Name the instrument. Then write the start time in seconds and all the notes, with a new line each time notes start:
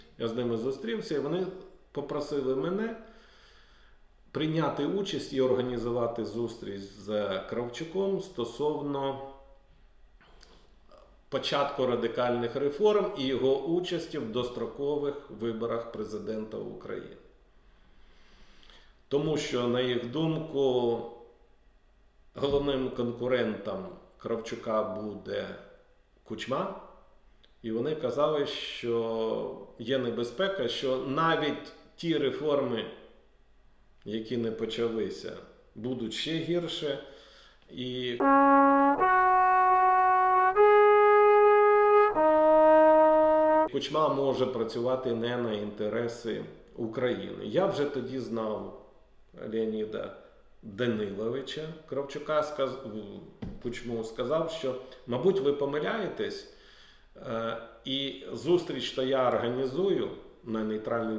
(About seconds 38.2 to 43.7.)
trombone
38.20 C#4
38.99 F#4
40.55 G#4
42.15 D#4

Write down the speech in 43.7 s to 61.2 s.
Кучма може працювати не на інтереси України. Я вже тоді знав Леоніда Даниловича Кравчука, сказ... Кучму сказав, що, мабуть, ви помиляєтесь, і зустріч то я організую на нейтральній